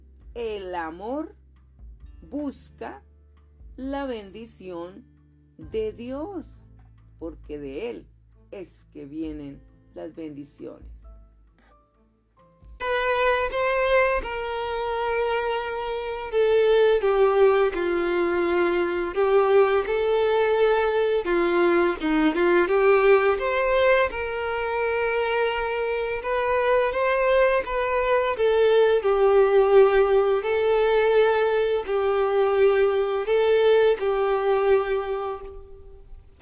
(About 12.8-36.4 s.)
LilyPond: \new Staff \with { instrumentName = "violin" } { \time 4/4 \tempo 4 = 85 b'4 c''4 ais'2~ | ais'4 a'4 g'4 f'4~ | f'4 g'4 a'2 | f'4 dis'8 f'8 g'4 c''4 |
ais'2. b'4 | c''4 b'4 a'4 g'4~ | g'4 a'2 g'4~ | g'4 a'4 g'2 | }